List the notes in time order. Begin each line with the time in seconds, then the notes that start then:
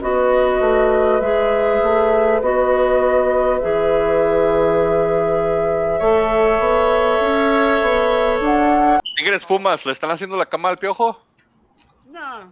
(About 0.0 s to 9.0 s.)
0.00 B3 F#4 B4 D#5
0.60 A3
1.20 G#3 G#4 E5
1.82 A3
2.41 B3 F#4 D#5
3.58 E3 G#4 E5
5.99 A3 A4 C#5
6.58 B3
7.20 C#4
7.81 B3
8.40 D4 F#5